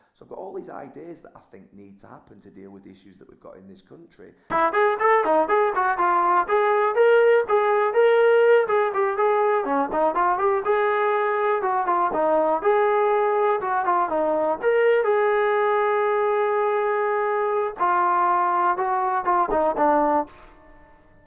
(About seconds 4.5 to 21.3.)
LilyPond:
\new Staff \with { instrumentName = "trombone" } { \time 4/4 \tempo 4 = 122 e'8 gis'8 a'8 dis'8 gis'8 fis'8 f'4 | gis'4 ais'4 gis'4 ais'4~ | ais'8 gis'8 g'8 gis'4 cis'8 dis'8 f'8 | g'8 gis'2 fis'8 f'8 dis'8~ |
dis'8 gis'2 fis'8 f'8 dis'8~ | dis'8 ais'4 gis'2~ gis'8~ | gis'2. f'4~ | f'4 fis'4 f'8 dis'8 d'4 | }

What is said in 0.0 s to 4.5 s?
So I've got all these ideas that I think need to happen to deal with the issues that we've got in this country.